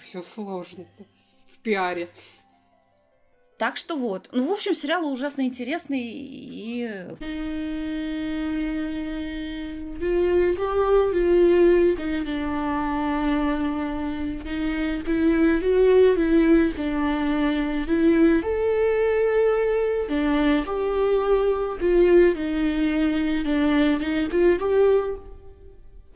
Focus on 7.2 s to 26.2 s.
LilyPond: \new Staff \with { instrumentName = "viola" } { \time 4/4 \tempo 4 = 107 dis'1~ | dis'4 f'4 g'4 f'4~ | f'8 dis'8 d'2.~ | d'4 dis'4 e'4 fis'4 |
e'4 d'2 e'4 | a'2. d'4 | g'2 f'4 dis'4~ | dis'4 d'4 dis'8 f'8 g'4 | }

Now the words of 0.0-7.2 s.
все сложно в пиаре. Так что вот. Ну, в общем, сериал ужасно интересный и